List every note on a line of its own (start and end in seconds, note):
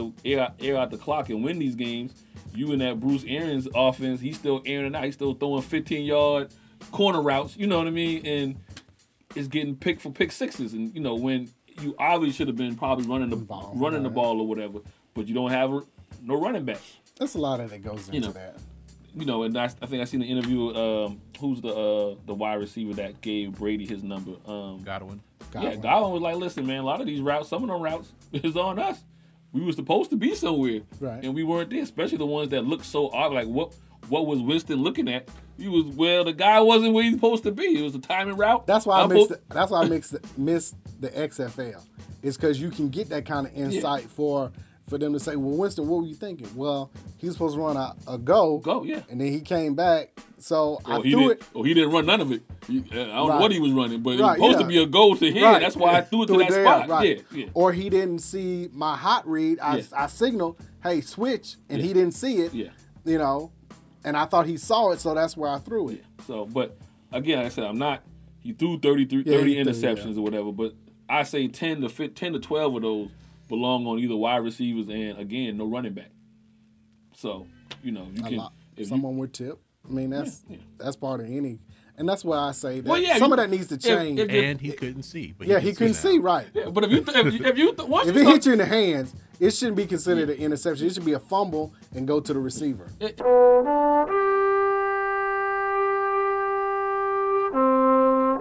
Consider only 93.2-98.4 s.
93.20 93.63 B3
93.63 94.07 D4
94.07 97.52 G4
97.52 98.39 C4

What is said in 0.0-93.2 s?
the air out, air out the clock and win these games. You in that Bruce Arians offense, he's still airing it out. He's still throwing 15 yard corner routes. You know what I mean? And is getting picked for pick sixes. And you know when you obviously should have been probably running the ball, running the ball or whatever, but you don't have no running back. That's a lot of that goes into You know, that. You know, and I, I think I seen the interview. with, Um, who's the uh, the wide receiver that gave Brady his number? Um, Godwin. Yeah, Godwin. Godwin was like, "Listen, man, a lot of these routes, some of them routes is on us. We were supposed to be somewhere, Right. and we weren't there. Especially the ones that looked so odd. Like what what was Winston looking at? He was well, the guy wasn't where he's supposed to be. It was a timing route. That's why I I'm mixed. supposed- The, that's why I mixed the, missed the XFL. It's because you can get that kind of insight for for them to say, "Well, Winston, what were you thinking?" Well, he was supposed to run a, a go, go, yeah, and then he came back. So I Or threw it. or he didn't run none of it. He- I don't know what he was running, but it was supposed yeah. to be a goal to him. Right. That's why I threw it to Threw that there, spot. right. Yeah, yeah. Or he didn't see my hot read. I, Yeah. I signaled, "Hey, switch," and Yeah. he didn't see it. Yeah. You know, and I thought he saw it, so that's where I threw it. So, but again, like I said, I'm not. He threw 33, Yeah, 30 he threw, interceptions or whatever, but I say 10 to fit, 10 to 12 of those belong on either wide receivers and again no running back. So you know you can lot. if you- Someone with tip. I mean, that's that's part of any, and that's why I say that Well, yeah, some you- of that needs to change. if you- And he couldn't see. But yeah, he couldn't see, right. Yeah, but if you th- if you, if you th- once if you it start- hit you in the hands, it shouldn't be considered an interception. It should be a fumble and go to the receiver. It,